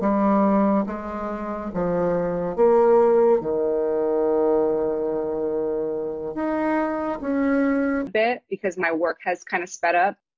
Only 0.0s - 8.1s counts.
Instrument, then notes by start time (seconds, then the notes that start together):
bassoon
0.00 G3
0.86 G#3
1.73 F3
2.55 A#3
3.40 D#3
6.34 D#4
7.20 C#4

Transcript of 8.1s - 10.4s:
bit because my work has kind of sped up,